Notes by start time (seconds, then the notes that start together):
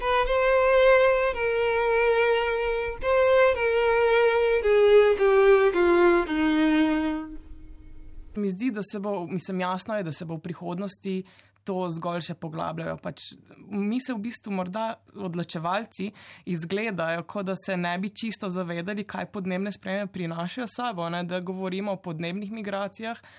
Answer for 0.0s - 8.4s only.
0.00 B4
0.26 C5
1.33 A#4
3.02 C5
3.54 A#4
4.62 G#4
5.18 G4
5.73 F4
6.26 D#4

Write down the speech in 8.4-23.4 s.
mi zdi, da se bo, mislim, jasno je, da se bo v prihodnosti to zgolj še poglabljajo. Pač mi se v bistvu morda odločevalci izgledajo, kot da se ne bi čisto zavedali, kaj podnebne spremembe prinašajo sabo, ne? da govorimo o podnebnih migracijah,